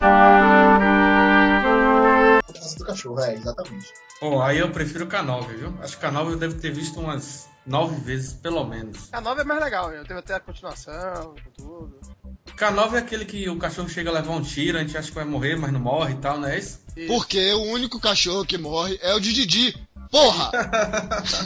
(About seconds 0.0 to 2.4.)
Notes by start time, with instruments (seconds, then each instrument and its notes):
0.00 bassoon G3, clarinet A#3, oboe D4, flute G4
0.38 clarinet C4, flute A4
0.78 clarinet D4, oboe G4, flute A#4
1.61 bassoon A3, clarinet C4, flute C5
2.03 oboe A4